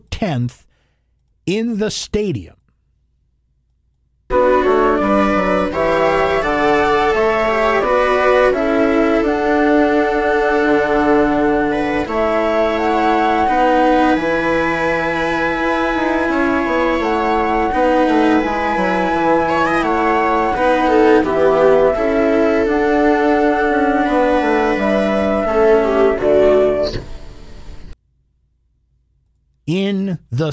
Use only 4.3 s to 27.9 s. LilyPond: <<
  \new Staff \with { instrumentName = "flute" } { \time 4/4 \tempo 4 = 85 b'8 cis''8 d''4 e''4 fis''4 | e''4 d''4 e''4 fis''4~ | fis''2. e''4 | fis''2 gis''2~ |
gis''2 fis''2 | gis''2 fis''2 | e''2 fis''2~ | fis''4 e''2 d''4 | }
  \new Staff \with { instrumentName = "viola" } { \time 4/4 fis'4 b'4 cis''4 d''4 | cis''4 b'4 a'2~ | a'2~ a'8 b'8 cis''4~ | cis''4 b'2.~ |
b'4 cis''2 b'4~ | b'4. cis''16 dis''16 cis''4 b'8 a'8 | g'4 a'2. | b'2 a'8 g'8 fis'4 | }
  \new Staff \with { instrumentName = "cello" } { \time 4/4 d'2 g'4 a'4~ | a'8 g'8 fis'4 e'4 d'4~ | d'2. e'4~ | e'4 dis'4 e'2~ |
e'2. dis'4 | e'2. dis'4 | b4 e'4 d'2~ | d'2 cis'4 a4 | }
  \new Staff \with { instrumentName = "bassoon" } { \time 4/4 b8 a8 g8 fis8 e4 d4 | a4 b4 cis'4 d'4~ | d'4 d2 a4~ | a4 b4 e2 |
e'8 dis'8 cis'8 b8 a4 b8 a8 | gis8 fis8 e4 a4 b4 | e4 cis'4 d'4. cis'8 | b8 a8 g4 a4 d4 | }
>>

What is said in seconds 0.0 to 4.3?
10th in the stadium.